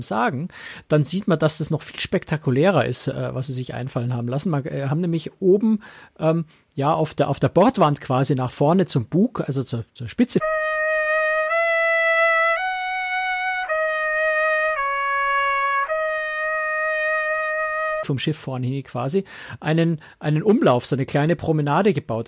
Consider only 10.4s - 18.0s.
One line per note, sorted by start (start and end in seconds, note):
10.40 11.49 D#5
11.49 12.57 E5
12.57 13.66 F#5
13.67 14.75 D#5
14.75 15.84 C#5
15.87 18.03 D#5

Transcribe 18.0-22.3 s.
vom Schiff vorne hin quasi einen einen Umlauf, so eine kleine Promenade gebaut.